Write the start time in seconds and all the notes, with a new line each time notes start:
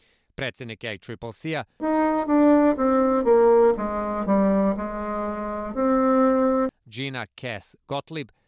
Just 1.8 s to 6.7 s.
1.80 D#4
2.26 D4
2.76 C4
3.24 A#3
3.77 G#3
4.25 G3
4.76 G#3
5.74 C4